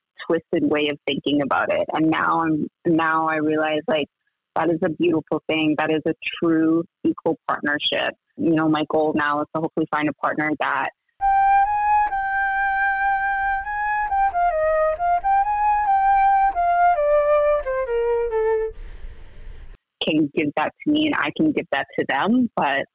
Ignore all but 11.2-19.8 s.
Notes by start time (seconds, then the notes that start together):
11.20 G5
11.64 G#5
12.10 G5
13.63 G#5
14.09 G5
14.32 F5
14.50 D#5
14.98 F5
15.23 G5
15.43 G#5
15.86 G5
16.54 F5
16.95 D5
17.64 C5
17.86 A#4
18.29 A4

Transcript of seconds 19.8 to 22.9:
can give that to me and I can give that to them, but